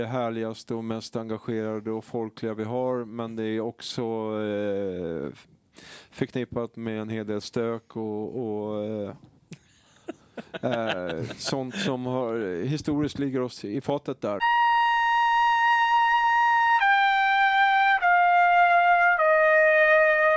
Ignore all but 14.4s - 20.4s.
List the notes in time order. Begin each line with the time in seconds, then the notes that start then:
14.40 A#5
16.79 G5
18.01 F5
19.18 D#5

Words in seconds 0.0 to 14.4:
härligaste och mest engagerade och folkliga vi har. Men det är också eh, förknippat med en hel del stök och, och Eh, sånt som har, historiskt ligger oss i fatet där.